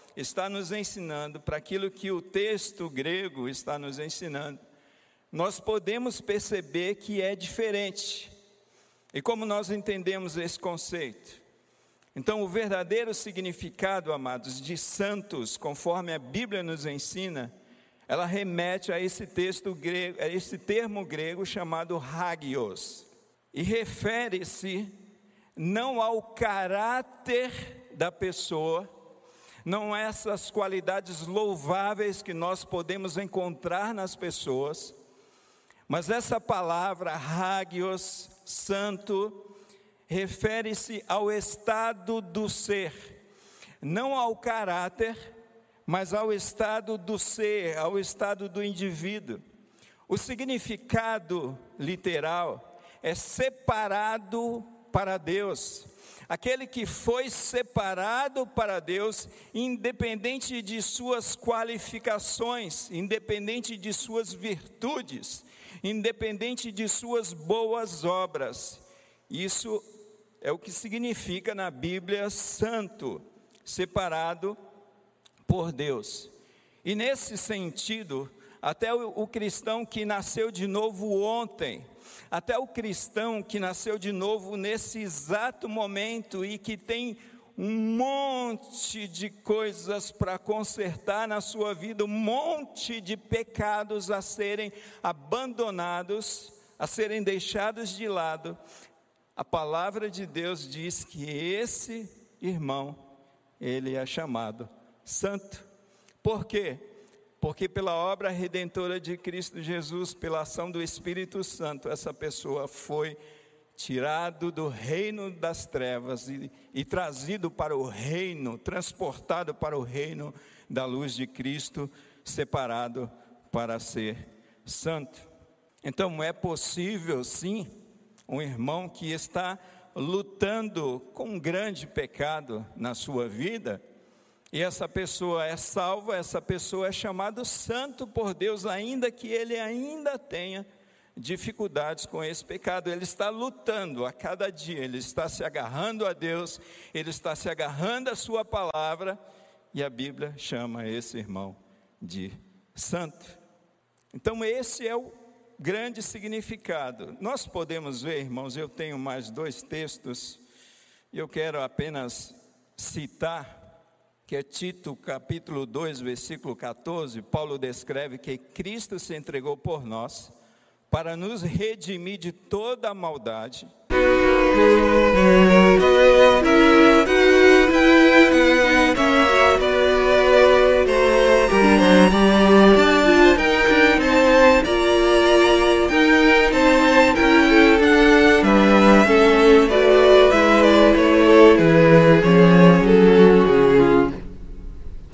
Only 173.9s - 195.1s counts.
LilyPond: <<
  \new Staff \with { instrumentName = "violin" } { \time 4/4 \tempo 4 = 95 b'2 cis''4 dis''4 | e''4 fis''4 g''4 fis''4 | e''4 d''2 ais''4~ | ais''2 a''4 g''4 |
a''4 ais''2 g''4 | a''4 g''4 fis''4 e''4~ | e''4 d''4 e''8 d''8 cis''4 | b'4 cis''4 a'4 gis'4 | }
  \new Staff \with { instrumentName = "violin" } { \time 4/4 fis'4 gis'8 b'4 ais'8 b'4 | ais'4 b'2. | cis''4 b'2 c''4 | ais'8 c''8 d''4.~ d''16 c''16 ais'4 |
c''4 d''2 ais'4 | c''4 ais'8 a'4. b'4 | a'4 b'2~ b'8 a'8 | gis'2~ gis'8 fis'4 f'8 | }
  \new Staff \with { instrumentName = "viola" } { \time 4/4 dis'2 fis'2 | e'4 fis'4 e'4. dis'8 | cis'8 fis'2.~ fis'8 | g'16 d'8. g'4. f'8 dis'4~ |
dis'4 f'2 dis'4~ | dis'4 e'4 d'2 | cis'4 fis'4 e'2~ | e'4 cis'2. | }
  \new Staff \with { instrumentName = "cello" } { \time 4/4 b8 ais8 gis4 fis4 b4 | cis'4 dis'4 e'4 b4 | ais4 b2 a4 | g8 fis8 g4 d'4 dis'8 d'8 |
c'4 ais2 dis'4 | c'4 cis'4 d'4 g4 | a2 gis4 a4 | e4 f4 fis4 cis4 | }
>>